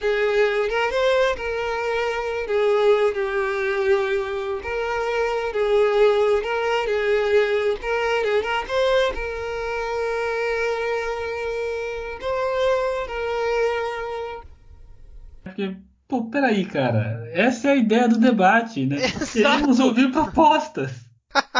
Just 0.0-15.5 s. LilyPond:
\new Staff \with { instrumentName = "violin" } { \time 4/4 \tempo 4 = 133 gis'4. ais'8 c''4 ais'4~ | ais'4. gis'4. g'4~ | g'2~ g'16 ais'4.~ ais'16~ | ais'16 gis'2 ais'4 gis'8.~ |
gis'4~ gis'16 ais'4 gis'8 ais'8 c''8.~ | c''16 ais'2.~ ais'8.~ | ais'2. c''4~ | c''4 ais'2. | }